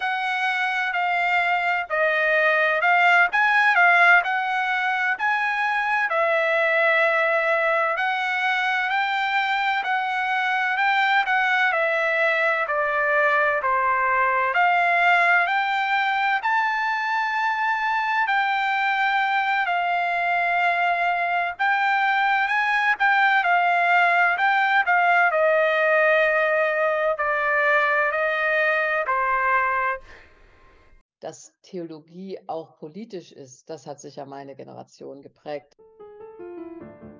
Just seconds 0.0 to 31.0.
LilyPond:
\new Staff \with { instrumentName = "trumpet" } { \time 4/4 \tempo 4 = 64 fis''4 f''4 dis''4 f''8 gis''8 | f''8 fis''4 gis''4 e''4.~ | e''8 fis''4 g''4 fis''4 g''8 | fis''8 e''4 d''4 c''4 f''8~ |
f''8 g''4 a''2 g''8~ | g''4 f''2 g''4 | gis''8 g''8 f''4 g''8 f''8 dis''4~ | dis''4 d''4 dis''4 c''4 | }